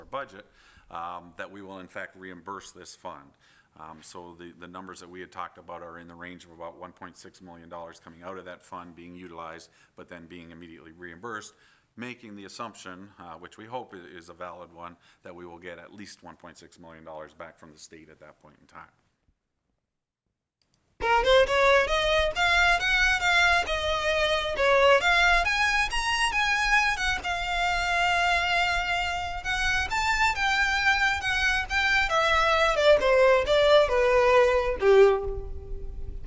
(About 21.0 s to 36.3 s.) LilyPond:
\new Staff \with { instrumentName = "violin" } { \time 4/4 \tempo 4 = 135 ais'8 c''8 cis''4 dis''4 f''4 | fis''4 f''4 dis''2 | cis''4 f''4 gis''4 ais''4 | gis''4. fis''8 f''2~ |
f''2. fis''4 | a''4 g''2 fis''4 | g''4 e''4. d''8 c''4 | d''4 b'2 g'4 | }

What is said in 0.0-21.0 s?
our budget, um, that we will in fact reimburse this fund. Um, So the, the numbers that we had talked about are in the range of about $1.6 million coming out of that fund, being utilized, but then being immediately reimbursed, making the assumption, uh, which we hope is a valid one, that we will get at least $1.6 million back from the state at that point in time.